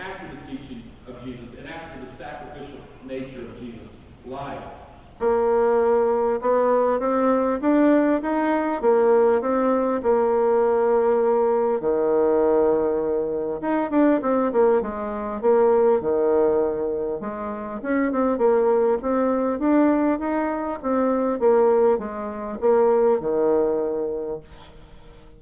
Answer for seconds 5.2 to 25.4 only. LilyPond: \new Staff \with { instrumentName = "bassoon" } { \time 4/4 \tempo 4 = 100 ais2 b4 c'4 | d'4 dis'4 ais4 c'4 | ais2. dis4~ | dis2 dis'8 d'8 c'8 ais8 |
gis4 ais4 dis2 | gis4 cis'8 c'8 ais4 c'4 | d'4 dis'4 c'4 ais4 | gis4 ais4 dis2 | }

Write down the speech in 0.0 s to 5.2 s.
after the teaching of Jesus and after the sacrificial nature of Jesus' life.